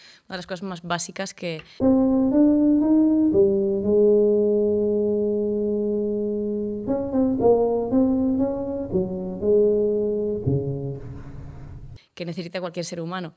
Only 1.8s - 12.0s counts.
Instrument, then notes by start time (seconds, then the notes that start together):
tuba
1.80 C4
2.31 D4
2.81 D#4
3.32 G3
3.82 G#3
6.86 C#4
7.12 C4
7.40 A#3
7.91 C4
8.38 C#4
8.92 F#3
9.40 G#3
10.46 C#3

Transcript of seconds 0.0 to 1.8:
una de las cosas más básicas que,